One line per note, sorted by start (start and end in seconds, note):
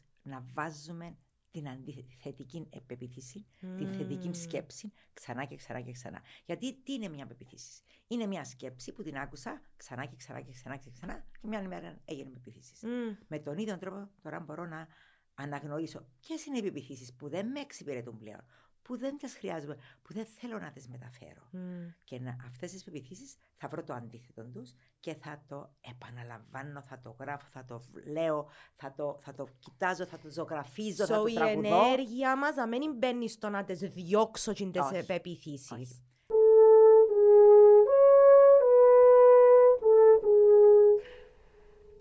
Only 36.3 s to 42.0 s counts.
36.30 37.08 A4
37.08 37.85 G#4
37.85 38.60 C#5
38.60 39.77 B4
39.81 40.20 A4
40.22 41.00 G#4